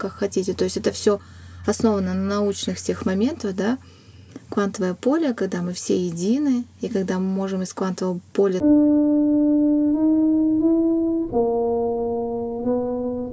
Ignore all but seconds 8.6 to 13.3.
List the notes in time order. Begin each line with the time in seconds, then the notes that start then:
8.60 D4
9.93 D#4
10.60 E4
11.32 A#3
12.63 B3